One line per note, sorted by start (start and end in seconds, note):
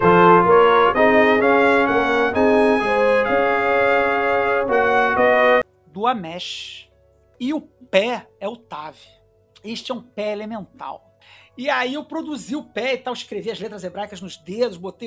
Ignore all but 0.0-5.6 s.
0.00 0.45 F3
0.00 0.95 F4
0.00 0.44 A4
0.00 0.45 C5
0.44 0.92 A#3
0.44 0.91 A#4
0.44 0.94 C#5
0.94 1.40 C4
0.94 1.39 D#4
0.94 1.88 G#4
0.94 1.41 D#5
1.39 2.33 C#4
1.39 1.87 C#4
1.39 1.86 F5
1.86 2.34 A#3
1.86 2.32 A#4
1.86 2.33 F#5
2.32 2.81 C4
2.32 2.79 D#4
2.32 2.79 G#4
2.32 3.25 G#5
2.79 3.28 G#3
2.79 4.67 G#4
2.79 3.27 C5
3.25 4.68 C#4
3.25 5.15 C#5
3.25 4.65 F5
4.68 5.15 A#3
4.68 5.62 F#4
4.68 5.16 F#5
5.16 5.62 B3
5.16 5.62 B4
5.16 5.62 D#5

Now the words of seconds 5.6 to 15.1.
do Amesh. E o pé é o Tav. Este é um pé elemental. E aí eu produzi o pé e tal, escrevi as letras hebraicas nos dedos, botei